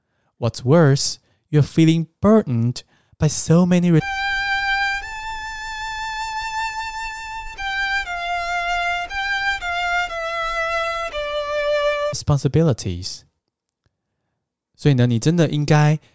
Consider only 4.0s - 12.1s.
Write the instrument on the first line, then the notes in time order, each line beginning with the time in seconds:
violin
4.00 G5
5.01 A5
7.57 G5
8.05 F5
9.09 G5
9.60 F5
10.08 E5
11.12 D5